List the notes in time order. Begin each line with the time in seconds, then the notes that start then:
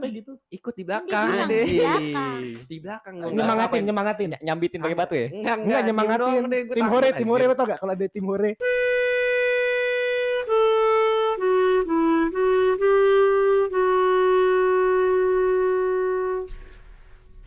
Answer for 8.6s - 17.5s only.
8.60 B4
10.47 A4
11.37 F#4
11.84 E4
12.31 F#4
12.77 G4
13.69 F#4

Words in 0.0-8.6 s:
gitu? Ikut di belakang deh. di belakang. Di belakang gua. enggak. Nyemangatin, nyemangatin. Nyambitin pakai batu ya? Enggak, Enggak enggak nyemangatin. Tim hore, tim hore lo tau gak kalau ada tim hore?